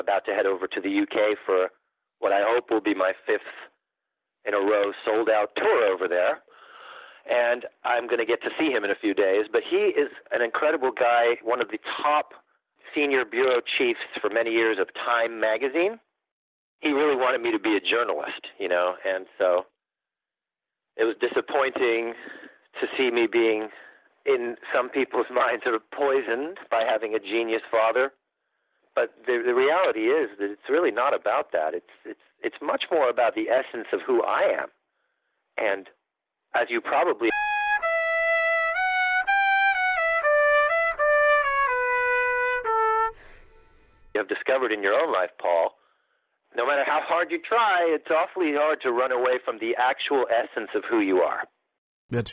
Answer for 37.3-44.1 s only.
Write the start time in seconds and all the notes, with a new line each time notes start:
37.30 G#5
37.81 E5
38.75 F#5
39.26 G5
39.74 F#5
39.97 E5
40.22 D5
40.68 E5
40.98 D5
41.43 C#5
41.67 B4
42.64 A4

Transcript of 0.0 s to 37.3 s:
about to head over to the UK for what I hope will be my fifth in a row sold out tour over there. And I'm going to get to see him in a few days. But he is an incredible guy, one of the top senior bureau chiefs for many years of Time magazine. He really wanted me to be a journalist, you know, and so it was disappointing to see me being, in some people's minds, sort of poisoned by having a genius father. But the, the reality is that it's really not about that. It's it's it's much more about the essence of who I am. And as you probably